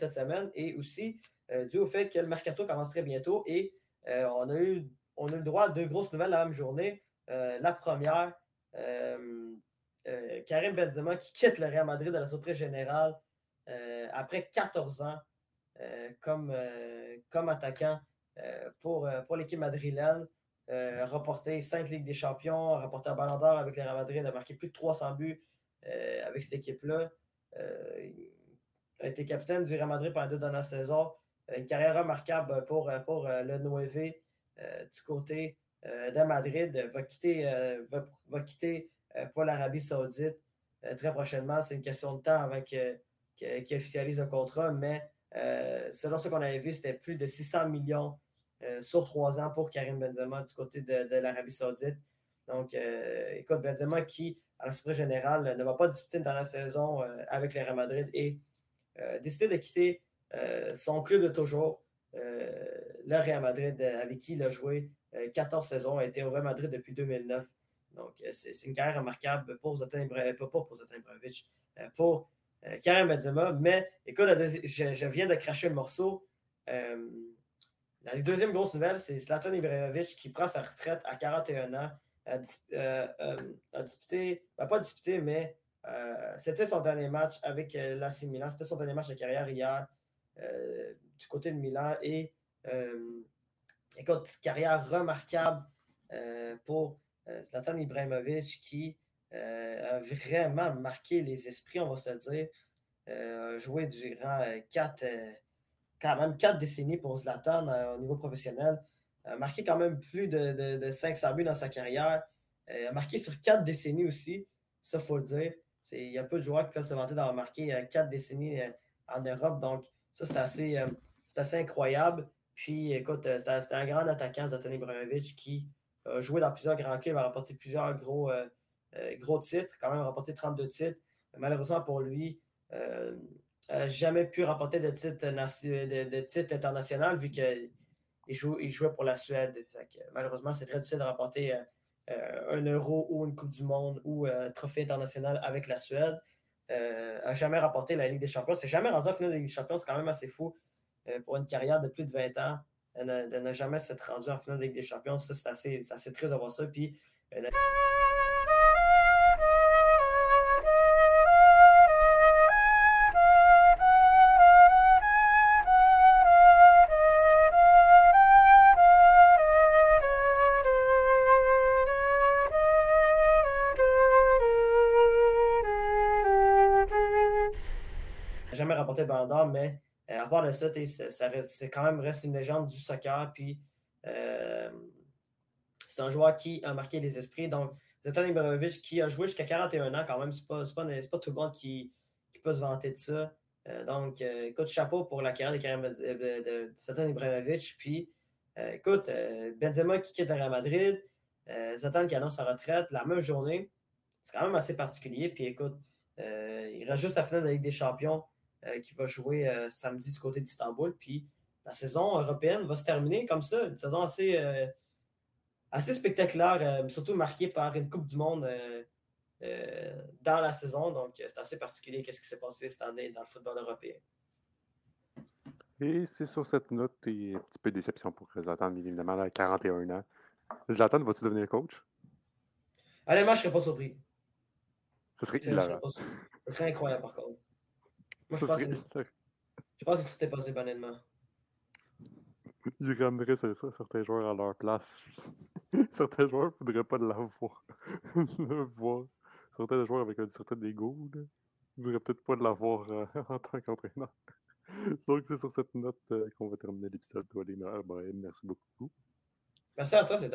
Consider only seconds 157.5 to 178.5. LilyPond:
\new Staff \with { instrumentName = "flute" } { \time 4/4 \tempo 4 = 96 cis''4. dis''8 f''4 dis''4 | cis''4 dis''4 f''4 dis''4 | gis''4 f''4 fis''4 f''8 fis''8 | gis''4 fis''4 f''4 dis''4 |
f''4 g''4 f''4 dis''4 | cis''4 c''2 cis''4 | dis''4. cis''8 c''4 ais'4~ | ais'4 gis'4 g'4 gis'4 | }